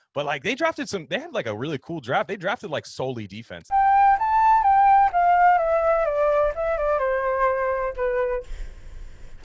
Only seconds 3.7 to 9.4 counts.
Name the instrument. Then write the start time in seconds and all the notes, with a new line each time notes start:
flute
3.70 G5
4.18 A5
4.62 G5
5.12 F5
5.58 E5
6.05 D5
6.55 E5
6.77 D5
6.99 C5
7.96 B4